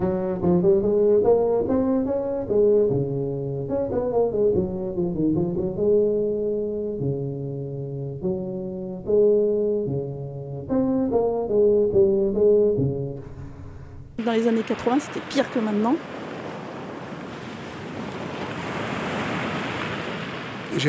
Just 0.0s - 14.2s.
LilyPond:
\new Staff \with { instrumentName = "tuba" } { \time 4/4 \tempo 4 = 146 fis4 f8 g8 gis4 ais4 | c'4 cis'4 gis4 cis4~ | cis4 cis'8 b8 ais8 gis8 fis4 | f8 dis8 f8 fis8 gis2~ |
gis4 cis2. | fis2 gis2 | cis2 c'4 ais4 | gis4 g4 gis4 cis4 | }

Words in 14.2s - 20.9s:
que dans les années 80, c'était pire que maintenant. J'ai